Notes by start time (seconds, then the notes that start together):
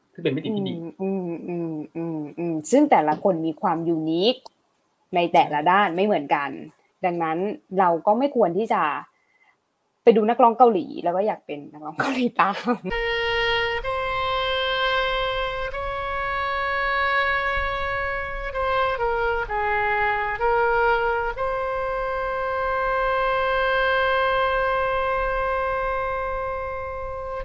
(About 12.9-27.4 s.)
12.90 A#4
13.83 C5
15.72 C#5
18.53 C5
18.98 A#4
19.48 G#4
20.39 A#4
21.36 C5